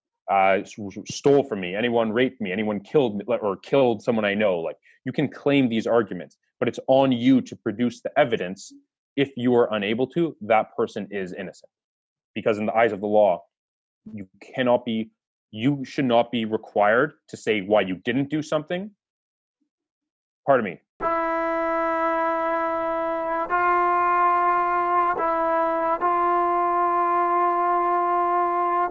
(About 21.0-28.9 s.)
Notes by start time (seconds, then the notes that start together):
21.01 E4
23.49 F4
25.17 E4
26.00 F4